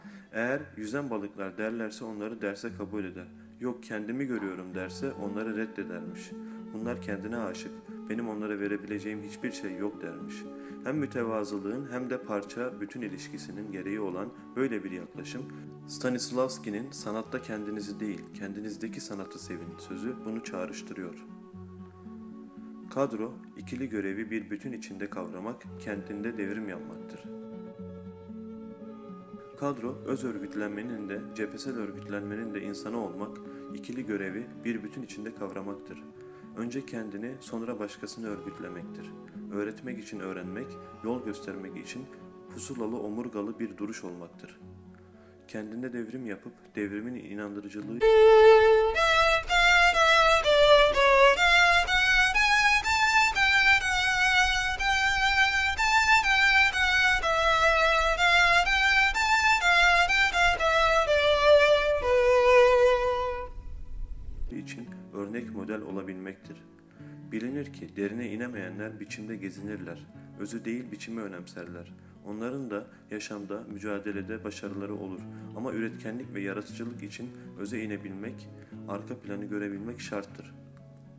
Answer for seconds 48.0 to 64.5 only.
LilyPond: \new Staff \with { instrumentName = "violin" } { \time 4/4 \tempo 4 = 124 a'2 e''4 f''4 | e''4 d''4 cis''4 f''4 | fis''4 gis''4 a''4 g''4 | fis''2 g''2 |
a''4 g''4 fis''4 e''4~ | e''4 f''4 g''4 a''4 | f''4 g''8 f''8 e''4 d''4~ | d''4 b'2. | }